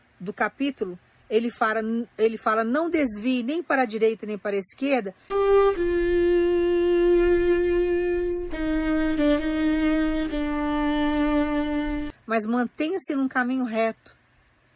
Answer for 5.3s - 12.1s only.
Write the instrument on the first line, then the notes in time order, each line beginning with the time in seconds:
viola
5.30 G4
5.76 F4
8.52 D#4
9.18 D4
9.38 D#4
10.30 D4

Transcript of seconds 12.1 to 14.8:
mas mantenha-se num caminho reto,